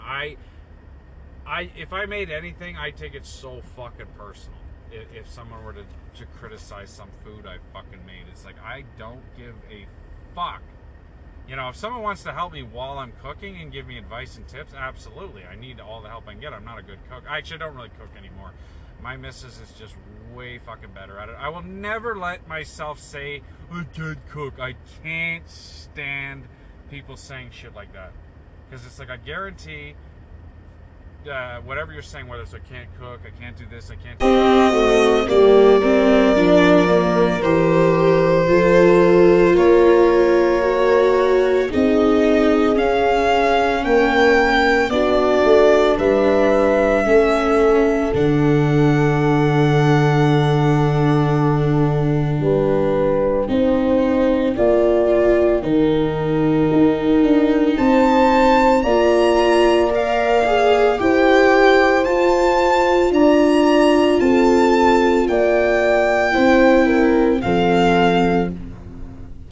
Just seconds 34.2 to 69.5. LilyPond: <<
  \new Staff \with { instrumentName = "violin" } { \time 4/4 \tempo 4 = 56 dis''4 d''2 c''4~ | c''4 cis''2 dis''4 | f''4 g''4 d''4 e''4~ | e''4 fis''2.~ |
fis''4 g''2.~ | g''2 a''4 ais''4 | f''4 g''4 a''4 ais''4 | a''4 g''2 f''4 | }
  \new Staff \with { instrumentName = "horn" } { \time 4/4 g'8 fis'8 g'8 ais'2~ ais'8 | a'4 ais'2 gis'4~ | gis'4 ais'4 fis'4 b'4 | a'1~ |
a'4 b'4 c''4 d''4 | ais'2 c''4 d''4~ | d''4 c''2 d''4 | a'4 d''4 c''8 ais'8 a'4 | }
  \new Staff \with { instrumentName = "viola" } { \time 4/4 c'8 a8 ais8 c'8 d'8 ais8 g'4 | f'2 fis'4 dis'4 | cis'2 d'2 | cis'4 d'2.~ |
d'2 dis'4 f'4 | dis'2. f'4 | ais'8 gis'8 g'4 f'2~ | f'2 e'4 c'4 | }
  \new Staff \with { instrumentName = "tuba" } { \time 4/4 c'4 g4 f4 e4 | f4 ais2 c'4 | cis'4 ais4 b8 a8 g4 | a4 d2.~ |
d4 g4 c'4 ais4 | dis4 dis'8 d'8 c'4 ais4~ | ais4 e'4 f'4 d'4 | c'4 ais4 c'4 f4 | }
>>